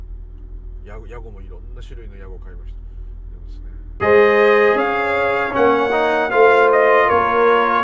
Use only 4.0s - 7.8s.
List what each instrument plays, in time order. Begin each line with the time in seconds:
4.00 tuba G#3, trombone G#4, horn C5, trumpet D#5
4.75 tuba C#4, horn C#5, trumpet F5
5.50 tuba A#3, trombone C#4, trumpet F#5
5.91 trombone D#4
6.30 tuba A3, trombone F4, horn C5, trumpet F5
6.72 trumpet D#5
7.07 tuba A#3, horn A#4, trumpet C#5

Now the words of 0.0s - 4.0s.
ヤゴヤゴもいろんな種類のヤゴ買いました。でもですね